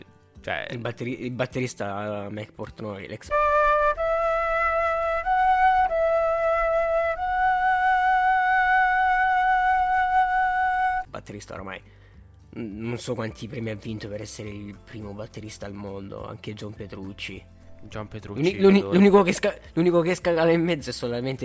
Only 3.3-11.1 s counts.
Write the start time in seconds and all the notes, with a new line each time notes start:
3.30 D5
3.96 E5
5.23 F#5
5.88 E5
7.15 F#5